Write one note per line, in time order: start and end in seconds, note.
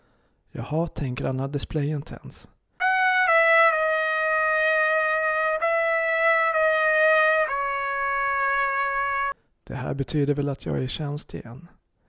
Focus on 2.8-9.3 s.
2.80 3.27 F#5
3.27 3.71 E5
3.71 5.59 D#5
5.60 6.53 E5
6.53 7.47 D#5
7.47 9.32 C#5